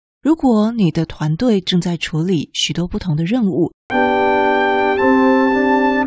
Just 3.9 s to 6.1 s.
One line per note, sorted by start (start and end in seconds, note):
3.90 4.99 B3
3.90 4.96 D4
3.90 6.07 G4
3.90 4.97 G5
4.96 5.50 C4
4.96 6.07 C4
4.96 6.04 A5
5.53 6.07 D4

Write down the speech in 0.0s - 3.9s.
如果你的团队正在处理许多不同的任务，